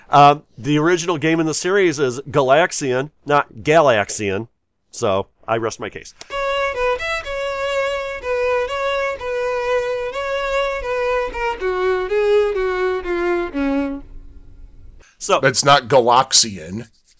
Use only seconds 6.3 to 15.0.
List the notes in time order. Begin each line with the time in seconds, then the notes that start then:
6.30 C#5
6.74 B4
6.98 E5
7.24 C#5
8.22 B4
8.67 C#5
9.19 B4
10.12 C#5
10.82 B4
11.32 A#4
11.60 F#4
12.08 G#4
12.55 F#4
13.03 F4
13.52 C#4